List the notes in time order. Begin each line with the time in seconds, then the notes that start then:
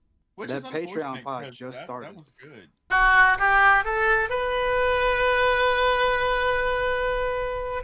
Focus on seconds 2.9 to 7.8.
2.90 F#4
3.38 G4
3.84 A4
4.29 B4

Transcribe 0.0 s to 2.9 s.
Which that is Patreon pod just that, started. That was good.